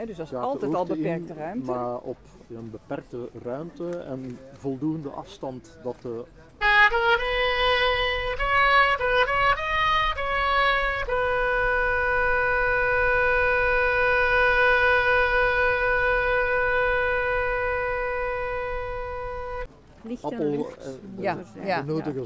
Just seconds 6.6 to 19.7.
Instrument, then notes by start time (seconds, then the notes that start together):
oboe
6.60 G#4
6.90 A#4
7.18 B4
8.38 C#5
8.99 B4
9.26 C#5
9.56 D#5
10.16 C#5
11.07 B4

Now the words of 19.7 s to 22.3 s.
Licht en appel lucht. eh, de, Ja, de ja, nodige ja.